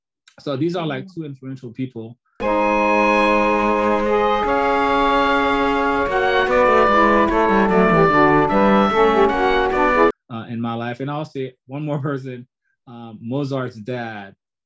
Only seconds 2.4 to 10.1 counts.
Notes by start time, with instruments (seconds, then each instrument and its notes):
2.40 cello G#3, saxophone D#4 C5, oboe G#5
4.05 saxophone G#4, oboe D#5
4.44 cello C#4, saxophone C#5, oboe F5
6.06 cello A#3, saxophone F#4, oboe F#5
6.47 cello B3, saxophone B4, oboe D5
6.67 cello A3
6.87 cello G#3, saxophone E4
7.28 cello A3, saxophone A4, oboe C#5
7.49 cello G3
7.68 cello F#3, saxophone A3, oboe D5
7.90 cello E3, saxophone G4
8.09 cello D3, saxophone D4 F#4
8.48 cello G3, saxophone B4, oboe E5
8.90 cello A3, saxophone C#4 A4
9.12 saxophone G4
9.28 cello A#3, saxophone F#4, oboe F#5
9.72 cello B3, saxophone D4, oboe D5
9.93 saxophone E4 G#4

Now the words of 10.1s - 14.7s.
uh, in my life. And I'll say one more person, um, Mozart's dad,